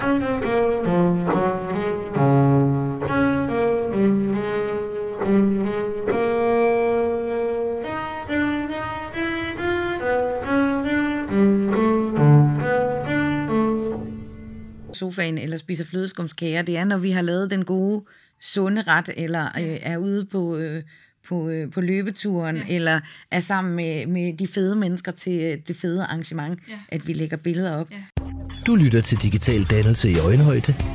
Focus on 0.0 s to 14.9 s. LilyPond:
\new Staff \with { instrumentName = "double bass" } { \time 4/4 \tempo 4 = 138 cis'8 c'8 ais4 f4 fis4 | gis4 cis2 cis'4 | ais4 g4 gis2 | g4 gis4 ais2~ |
ais2 dis'4 d'4 | dis'4 e'4 f'4 b4 | cis'4 d'4 g4 a4 | d4 b4 d'4 a4 | }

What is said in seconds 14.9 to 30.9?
sofaen eller spiser flødeskumskager. Det er, når vi har lavet den gode, sunde ret, eller øh, er ude på... Øh, på, øh, på løbeturen, ja. eller er sammen med, med de fede mennesker til øh, det fede arrangement, ja. at vi lægger billeder op. Ja. Du lytter til Digital Dannelse i Øjenhøjde